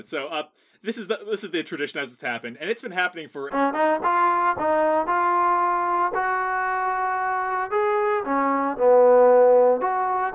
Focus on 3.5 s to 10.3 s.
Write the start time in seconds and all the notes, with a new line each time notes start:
3.52 C#4
3.73 D#4
4.03 F4
4.58 D#4
5.06 F4
6.14 F#4
7.70 G#4
8.24 C#4
8.77 B3
9.80 F#4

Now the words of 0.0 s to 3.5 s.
So, uh, this is the this is the tradition as it's happened, and it's been happening for